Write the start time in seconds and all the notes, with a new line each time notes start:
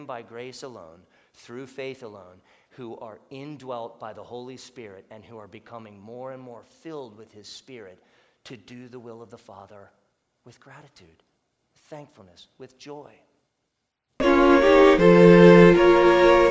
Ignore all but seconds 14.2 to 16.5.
14.20 A#3 C#4 F4 C#5
14.61 D#4 G4
14.97 F3 F4 A4 C5
15.74 A#3 A#4 C#5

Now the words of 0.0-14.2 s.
by grace alone, through faith alone, who are indwelt by the Holy Spirit and who are becoming more and more filled with his Spirit to do the will of the Father with gratitude, thankfulness, with joy.